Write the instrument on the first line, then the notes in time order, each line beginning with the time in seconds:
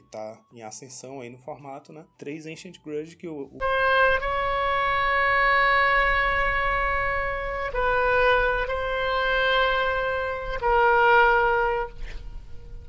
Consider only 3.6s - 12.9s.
oboe
3.60 C5
4.20 C#5
7.73 B4
8.67 C5
10.61 A#4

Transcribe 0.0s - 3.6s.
tá em ascensão aí no formato, né? Três Ancient Grudge, que o,